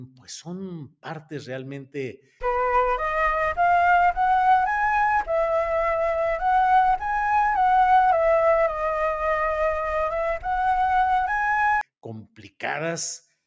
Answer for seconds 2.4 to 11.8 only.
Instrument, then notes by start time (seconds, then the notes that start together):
flute
2.41 B4
2.97 D#5
3.56 F5
4.14 F#5
4.65 G#5
5.26 E5
6.38 F#5
6.99 G#5
7.55 F#5
8.12 E5
8.67 D#5
10.10 E5
10.42 F#5
11.27 G#5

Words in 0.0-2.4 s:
pues son partes realmente